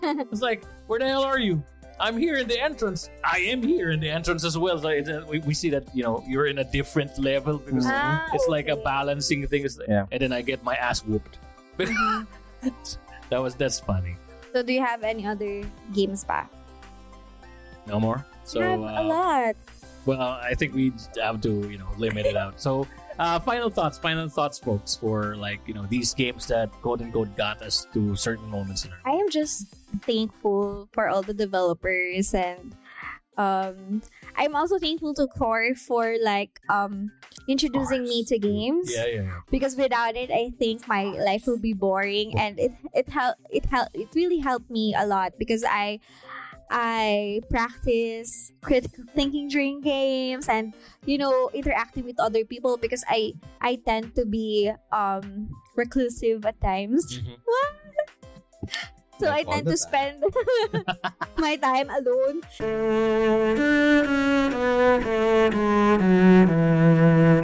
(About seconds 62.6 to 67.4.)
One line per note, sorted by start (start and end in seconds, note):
62.60 63.57 A3
63.57 64.05 D4
64.05 64.51 C#4
64.51 65.00 B3
65.03 65.52 A3
65.53 66.00 G#3
66.00 66.47 F#3
66.47 67.43 E3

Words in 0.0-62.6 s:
It's like, where the hell are you? I'm here in the entrance. I am here in the entrance as well. So it's, uh, we, we see that you know you're in a different level because Ah, it's like a balancing thing. Like- Yeah. And then I get my ass whooped. that was that's funny. So do you have any other games pa? No more. So have a uh, lot. Well, I think we have to, you know, limit it out. So, uh, final thoughts, final thoughts, folks, for like, you know, these games that quote unquote got us to certain moments in our I am just thankful for all the developers and um I'm also thankful to Core for like um introducing me to games Yeah, yeah, yeah. because without it I think my life will be boring and it it help it help it really helped me a lot because I I practice critical thinking during games and you know interacting with other people because I I tend to be um reclusive at times Mhm. So I Like all tend to spend my time alone.